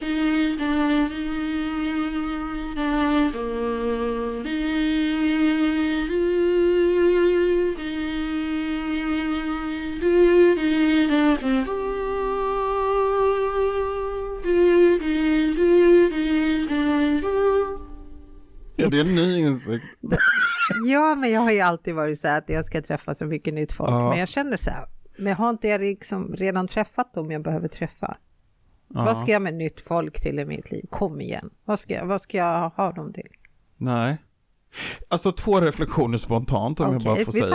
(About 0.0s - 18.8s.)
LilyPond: \new Staff \with { instrumentName = "viola" } { \time 4/4 \tempo 4 = 108 dis'4 d'4 dis'2~ | dis'4 d'4 ais2 | dis'2. f'4~ | f'2 dis'2~ |
dis'2 f'4 dis'4 | d'8 c'8 g'2.~ | g'2 f'4 dis'4 | f'4 dis'4 d'4 g'4 | }